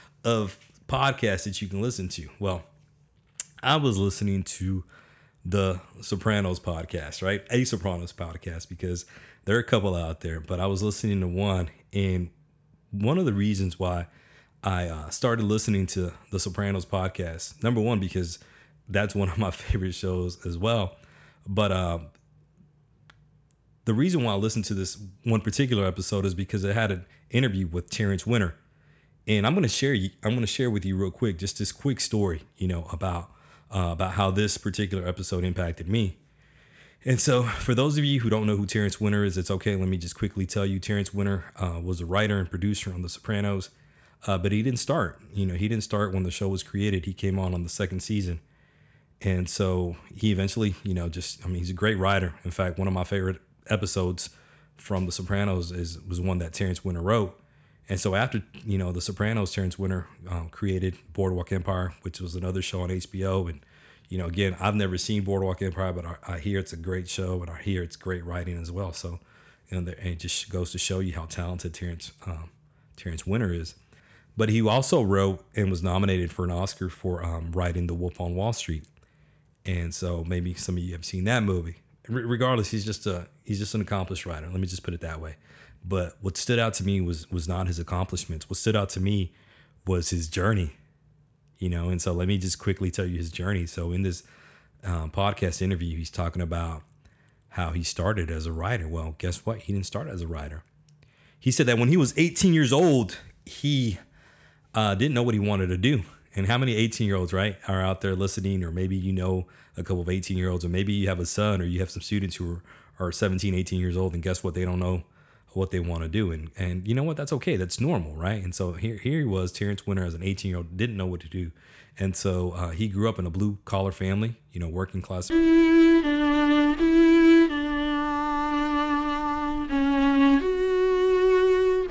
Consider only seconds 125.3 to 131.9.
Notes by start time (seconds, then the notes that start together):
125.30 E4
126.03 D4
126.79 E4
127.49 D4
129.69 C#4
130.40 F#4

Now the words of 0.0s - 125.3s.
of podcasts that you can listen to. Well, I was listening to the Sopranos podcast, right? A Sopranos podcast because there are a couple out there, but I was listening to one, and one of the reasons why I uh, started listening to the Sopranos podcast, number one, because that's one of my favorite shows as well. But uh, the reason why I listened to this one particular episode is because it had an interview with Terrence Winter, and I'm going to share. I'm to share with you real quick just this quick story, you know, about uh, about how this particular episode impacted me. And so, for those of you who don't know who Terrence Winter is, it's okay. Let me just quickly tell you: Terrence Winter uh, was a writer and producer on The Sopranos, uh, but he didn't start. You know, he didn't start when the show was created. He came on on the second season, and so he eventually, you know, just I mean, he's a great writer. In fact, one of my favorite episodes from The Sopranos is was one that Terrence Winter wrote. And so after you know The Sopranos, Terrence Winter um, created Boardwalk Empire, which was another show on HBO. And you know, again, I've never seen Boardwalk Empire, but I, I hear it's a great show, and I hear it's great writing as well. So, you know, and it just goes to show you how talented Terrence um, Terrence Winter is. But he also wrote and was nominated for an Oscar for um, writing The Wolf on Wall Street. And so maybe some of you have seen that movie. R- regardless, he's just a he's just an accomplished writer. Let me just put it that way. But what stood out to me was was not his accomplishments. What stood out to me was his journey. You know, and so let me just quickly tell you his journey. So in this um, podcast interview, he's talking about how he started as a writer. Well, guess what? He didn't start as a writer. He said that when he was 18 years old, he uh, didn't know what he wanted to do. And how many 18 year olds, right, are out there listening, or maybe you know a couple of 18 year olds, or maybe you have a son, or you have some students who are, are 17, 18 years old, and guess what? They don't know what they want to do. And and you know what? That's okay. That's normal, right? And so here here he was, Terrence Winter, as an 18 year old, didn't know what to do, and so uh, he grew up in a blue collar family, you know, working class